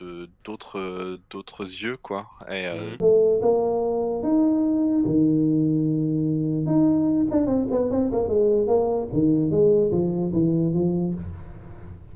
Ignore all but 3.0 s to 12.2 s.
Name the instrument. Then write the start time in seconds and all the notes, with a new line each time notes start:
tuba
3.00 A3
3.41 A#3
4.23 D#4
5.05 D#3
6.66 D#4
7.31 D4
7.46 C4
7.70 B3
7.90 C4
8.12 A#3
8.28 G#3
8.67 A#3
9.13 D#3
9.50 G#3
9.91 F3
10.32 E3
10.73 F3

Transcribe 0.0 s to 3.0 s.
d'autres euh, d'autres yeux, quoi. Et euh, Mhm.